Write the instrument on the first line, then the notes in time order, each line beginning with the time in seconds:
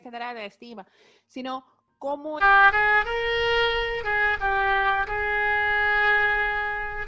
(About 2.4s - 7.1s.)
oboe
2.40 G4
2.72 G#4
3.05 A#4
4.04 G#4
4.40 G4
5.07 G#4